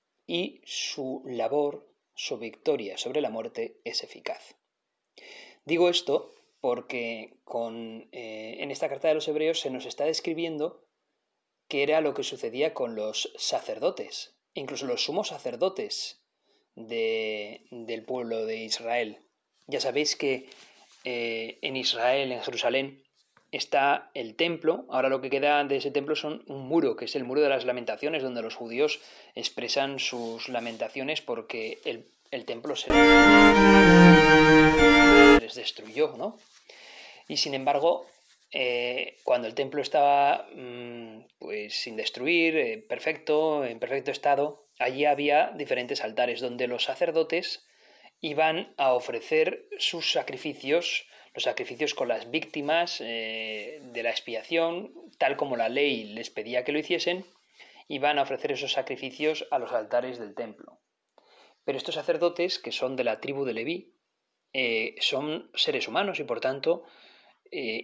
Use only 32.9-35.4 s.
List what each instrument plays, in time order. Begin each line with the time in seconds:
32.90 cello A#3, viola D4, violin A#4 F5
33.25 cello G#3
33.53 cello G3, viola D#4, violin G5
33.84 cello F3
34.17 cello D#3
34.76 cello A#3, viola D4, violin F5
35.09 violin G#4